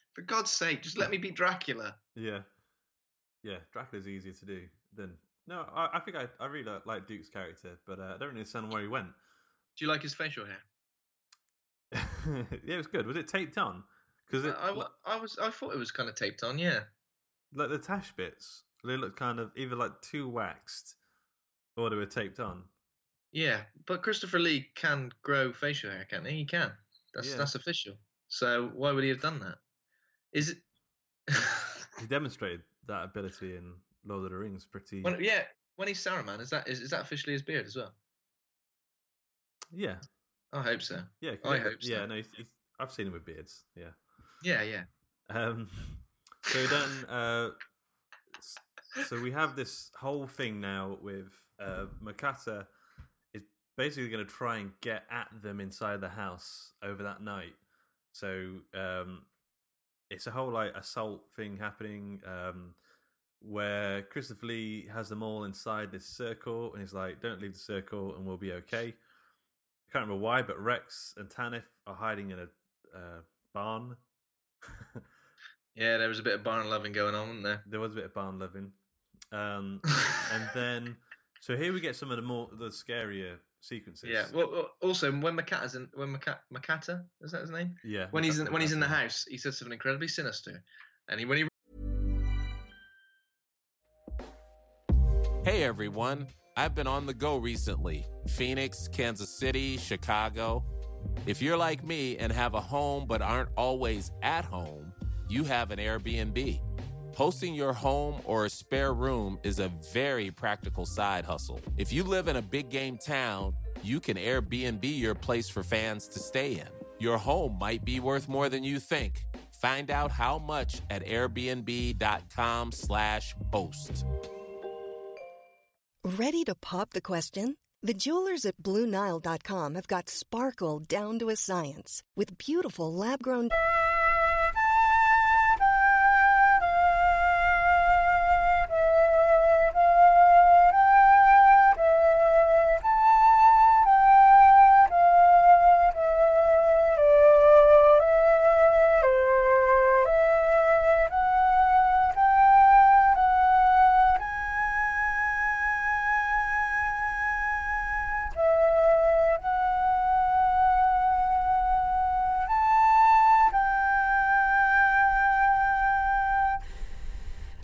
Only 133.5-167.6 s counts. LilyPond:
\new Staff \with { instrumentName = "flute" } { \time 4/4 \tempo 4 = 58 e''4 a''4 g''4 f''4~ | f''4 e''4 f''4 g''4 | e''4 a''4 g''4 f''4 | e''4 d''4 e''4 c''4 |
e''4 fis''4 g''4 fis''4 | gis''1 | e''4 fis''2. | a''4 g''2. | }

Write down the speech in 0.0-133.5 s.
For God's sake, just let me be Dracula. Yeah, yeah. Dracula's easier to do than no. I, I think I, I really like, like Duke's character, but uh, I don't really understand where he went. Do you like his facial hair? yeah, it was good. Was it taped on? Because I, I, I was. I thought it was kind of taped on. Yeah. like the tash bits, they looked kind of either like too waxed or they were taped on. Yeah, but Christopher Lee can grow facial hair, can't he? He can. That's Yeah. that's official. So why would he have done that? Is it? He demonstrated that ability in Lord of the Rings pretty. when, yeah, when he's Saruman, is that is, is that officially his beard as well? yeah, I hope so. yeah. I yeah, hope so. Yeah, no, he's, he's, I've seen him with beards. Yeah. Yeah, yeah. Um, so then, uh, so we have this whole thing now with uh, Mocata basically going to try and get at them inside the house over that night. So um, it's a whole like assault thing happening um, where Christopher Lee has them all inside this circle, and he's like, "Don't leave the circle, and we'll be okay." I can't remember why, but Rex and Tanif are hiding in a uh, barn. Yeah, there was a bit of barn loving going on, wasn't there? there was a bit of barn living, um, and then so here we get some of the more the scarier sequences. Yeah. Well, well, also when Mocata's in, when Maka, Mocata is that his name? yeah. When he's in, when he's in the house, he says something incredibly sinister, and he when he Hey everyone, I've been on the go recently Phoenix, Kansas City, Chicago. If you're like me and have a home but aren't always at home, you have an Airbnb. Hosting your home or a spare room is a very practical side hustle. If you live in a big game town, you can Airbnb your place for fans to stay in. Your home might be worth more than you think. Find out how much at airbnb.com/slash host. Ready to pop the question? The jewelers at BlueNile.com have got sparkle down to a science with beautiful lab grown